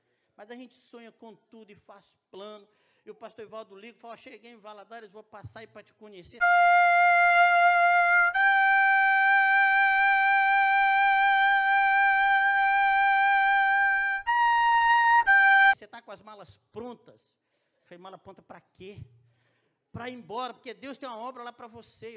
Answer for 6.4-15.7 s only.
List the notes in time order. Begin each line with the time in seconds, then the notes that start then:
6.40 F5
8.33 G5
14.26 A#5
15.26 G5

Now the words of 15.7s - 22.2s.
Você está com as malas prontas? Eu falei: Mala pronta para quê? Para ir embora, porque Deus tem uma obra lá para você.